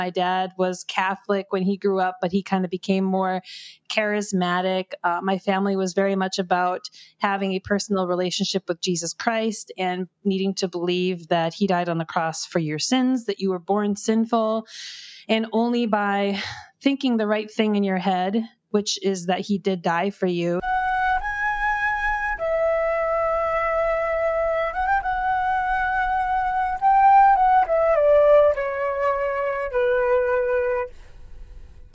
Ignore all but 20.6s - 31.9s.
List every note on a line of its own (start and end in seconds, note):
20.60 21.19 F#5
21.20 22.38 G#5
22.38 24.73 E5
24.73 24.86 F#5
24.86 25.00 G5
25.02 26.78 F#5
26.80 27.35 G5
27.35 27.65 F#5
27.67 27.95 E5
27.95 28.54 D5
28.55 29.71 C#5
29.71 30.89 B4